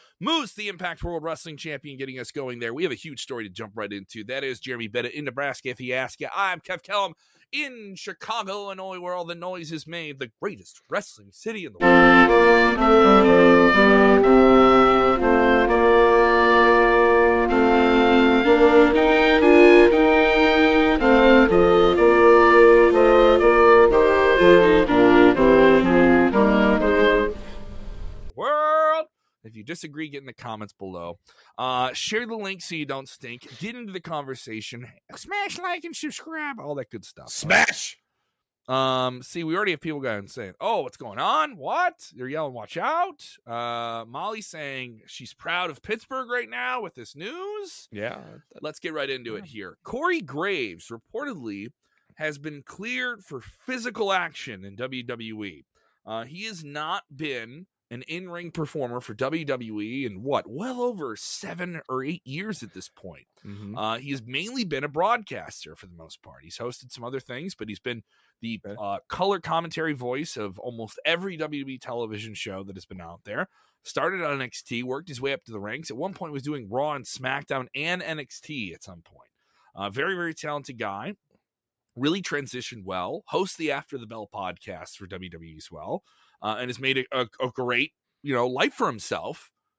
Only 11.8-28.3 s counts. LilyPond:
<<
  \new Staff \with { instrumentName = "oboe" } { \time 4/4 \tempo 4 = 124 a'4 d''4 e''4 d''4~ | d''4 e''2 c''4 | d''2.~ d''8. f''16~ | f''2~ f''8. g''4 gis''16~ |
gis''8. g''2~ g''16 f''4 | dis''4 d''2 dis''4 | d''4 c''2 ais'4 | c''4 gis'4 ais'4 c''4 | }
  \new Staff \with { instrumentName = "horn" } { \time 4/4 f'2 a'2 | g'2. f'4~ | f'1~ | f'4.~ f'16 ais'2~ ais'16~ |
ais'2. c''4 | a'4 ais'2 c''4 | ais'2 a'4 f'4 | g'4 f'4 dis'2 | }
  \new Staff \with { instrumentName = "viola" } { \time 4/4 c'4 ais4 c'2 | b4 c'2. | ais2.~ ais8. c'16~ | c'4.~ c'16 d'4 dis'4 f'16~ |
f'8. dis'2~ dis'16 c'4 | f'1~ | f'4 g'4 f'8 dis'8 d'4 | c'2 ais4 gis4 | }
  \new Staff \with { instrumentName = "bassoon" } { \time 4/4 f4 ais4 a8 g8 f4 | g4 c2 a4 | ais2.~ ais8. a16~ | a4.~ a16 ais4 dis'4 d'16~ |
d'8. dis'2~ dis'16 a4 | f4 ais2 a4 | ais4 dis4 f4 ais,4 | e4 f4 g4 gis4 | }
>>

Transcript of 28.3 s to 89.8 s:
world. If you disagree, get in the comments below. Uh, share the link so you don't stink. Get into the conversation. Smash like and subscribe. All that good stuff. Smash. Um, see, we already have people going saying, "Oh, what's going on? What?" They're yelling, "Watch out!" Uh, Molly saying she's proud of Pittsburgh right now with this news. Yeah. Let's get right into it here. Corey Graves reportedly has been cleared for physical action in WWE. Uh, he has not been an in-ring performer for WWE in what, well over seven or eight years at this point. Mhm. Uh, he has mainly been a broadcaster for the most part. He's hosted some other things, but he's been the Okay. uh, color commentary voice of almost every WWE television show that has been out there. Started on NXT, worked his way up to the ranks. At one point, was doing Raw and SmackDown and NXT at some point. Uh, very, very talented guy. Really transitioned well. Hosts the After the Bell podcast for WWE as well, uh, and has made a, a, a great, you know, life for himself